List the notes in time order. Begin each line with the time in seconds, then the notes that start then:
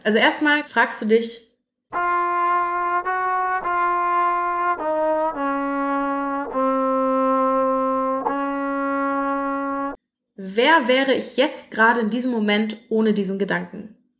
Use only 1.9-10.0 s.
1.93 F4
3.04 F#4
3.63 F4
4.78 D#4
5.34 C#4
6.52 C4
8.27 C#4